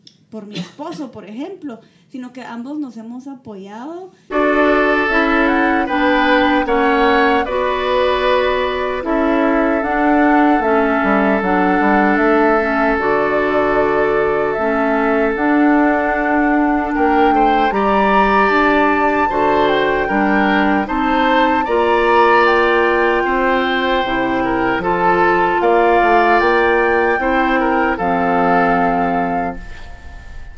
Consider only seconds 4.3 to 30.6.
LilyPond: <<
  \new Staff \with { instrumentName = "flute" } { \time 4/4 \tempo 4 = 76 d''4 e''8 fis''8 g''4 fis''4 | d''2 e''4 fis''4 | e''4 fis''4 e''4 d''4~ | d''4 e''4 fis''2 |
g''4 ais''4 a''4. g''8~ | g''4 a''4 ais''4 g''4~ | g''2 a''4 f''4 | g''2 f''2 | }
  \new Staff \with { instrumentName = "oboe" } { \time 4/4 a'2 b'4 cis''4 | b'2 a'2~ | a'1~ | a'1 |
ais'8 c''8 d''2 c''4 | ais'4 c''4 d''2 | c''4. ais'8 a'4 d''4~ | d''4 c''8 ais'8 a'2 | }
  \new Staff \with { instrumentName = "clarinet" } { \time 4/4 fis'4 e'4 d'4 cis'4 | fis'2 e'4 d'4 | cis'4 d'4. cis'8 fis'4~ | fis'4 cis'4 d'2~ |
d'4 g'2 fis'4 | d'4 dis'4 f'2~ | f'4 e'4 f'2~ | f'4 e'4 c'2 | }
  \new Staff \with { instrumentName = "bassoon" } { \time 4/4 d'4 cis'4 b4 ais4 | b2 cis'4 d'4 | a8 g8 fis8 g8 a4 d4~ | d4 a4 d'2 |
ais8 a8 g4 d'4 d4 | g4 c'4 ais2 | c'4 c4 f4 ais8 a8 | ais4 c'4 f2 | }
>>